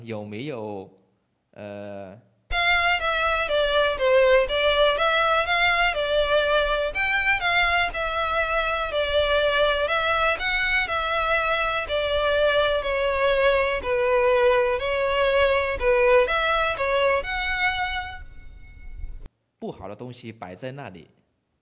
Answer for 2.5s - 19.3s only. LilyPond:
\new Staff \with { instrumentName = "violin" } { \time 4/4 \tempo 4 = 122 f''4 e''4 d''4 c''4 | d''4 e''4 f''4 d''4~ | d''4 g''4 f''4 e''4~ | e''4 d''2 e''4 |
fis''4 e''2 d''4~ | d''4 cis''2 b'4~ | b'4 cis''2 b'4 | e''4 cis''4 fis''2 | }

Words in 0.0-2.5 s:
有没有呃